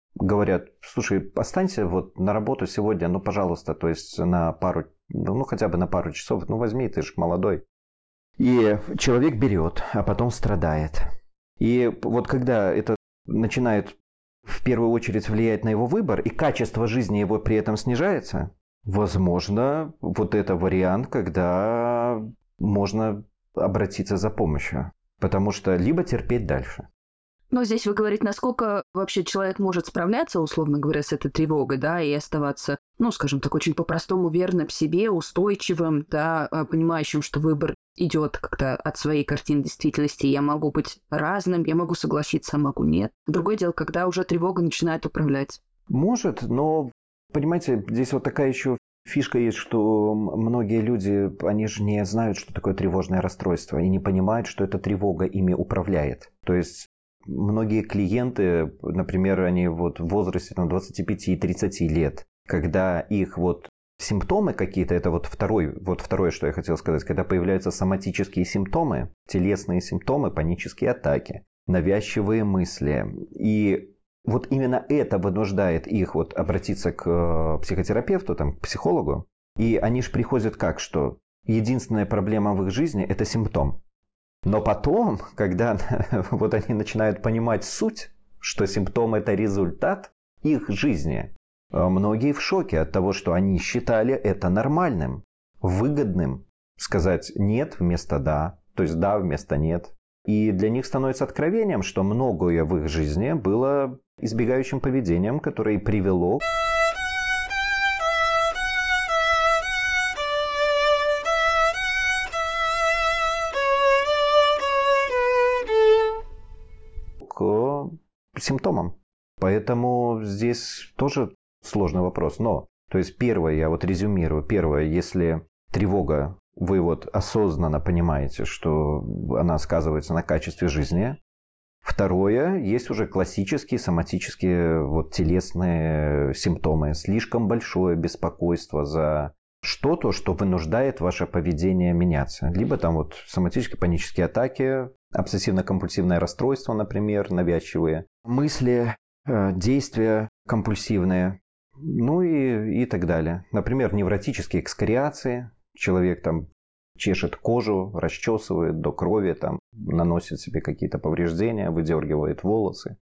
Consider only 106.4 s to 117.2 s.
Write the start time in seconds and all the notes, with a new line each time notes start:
106.40 E5
106.95 F#5
107.49 G5
107.99 E5
108.55 F#5
109.08 E5
109.61 F#5
110.16 D5
111.25 E5
111.73 F#5
112.32 E5
113.53 C#5
114.05 D5
114.59 C#5
115.09 B4
115.67 A4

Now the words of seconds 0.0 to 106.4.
Говорят, слушай, останься вот на работу сегодня, ну, пожалуйста, то есть на пару, ну, хотя бы на пару часов, ну, возьми, ты же молодой. И человек берет, а потом страдает. И вот когда это начинает в первую очередь влиять на его выбор, и качество жизни его при этом снижается, возможно, вот это вариант, когда можно обратиться за помощью. Потому что либо терпеть дальше. Но здесь вы говорите, насколько вообще человек может справляться, условно говоря, с этой тревогой, да, и оставаться, ну, скажем так, очень по-простому верным себе, устойчивым, да, а, понимающим, что выбор идет как-то от своей картины действительности. Я могу быть разным, я могу согласиться, а могу нет. Другое дело, когда уже тревога начинает управлять. Может, но, понимаете, здесь вот такая еще фишка есть, что многие люди, они же не знают, что такое тревожное расстройство, и не понимают, что эта тревога ими управляет. То есть многие клиенты, например, они вот в возрасте там, 25-30 лет, когда их вот симптомы какие-то, это вот, второй, вот второе, что я хотел сказать, когда появляются соматические симптомы, телесные симптомы, панические атаки, навязчивые мысли. И вот именно это вынуждает их вот обратиться к э, психотерапевту, там, к психологу. И они же приходят как, что единственная проблема в их жизни– это симптом. Но потом, когда вот они начинают понимать суть, что симптом– это результат их жизни, э, многие в шоке от того, что они считали это нормальным, выгодным. Сказать «нет» вместо «да», то есть «да» вместо «нет». И для них становится откровением, что многое в их жизни было избегающим поведением, которое привело